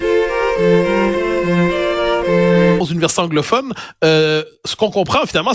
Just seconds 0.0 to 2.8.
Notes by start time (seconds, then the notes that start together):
0.00 F4 A4 C5
0.28 G4 A#4
0.56 F3 F4 A4
0.82 G3 A#4
1.12 A3 C5
1.42 F3
1.70 A#3 D5
1.96 A#4
2.21 F3 A4 C5
2.52 D#4